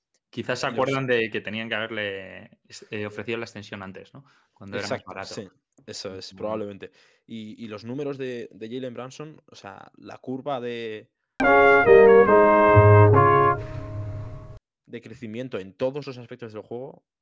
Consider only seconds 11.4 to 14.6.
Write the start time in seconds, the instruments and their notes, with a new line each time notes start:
11.40 tuba C#4, trombone C#4, horn G#4, trumpet F5
11.83 tuba G3, trombone A#3, horn A#4, trumpet D#5
12.07 trumpet C#5
12.25 tuba G#3, trombone D#4, horn G#4, trumpet C5
12.74 tuba G#2
13.12 tuba C#3, trombone F4, trumpet C#5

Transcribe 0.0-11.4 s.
Quizás se acuerdan de que tenían que haberle eh, ofrecido la extensión antes, ¿no? Cuando Exacto, era más barato. Sí, eso es, probablemente. Y, y los números de, de, Jalen Branson, o sea, la curva de,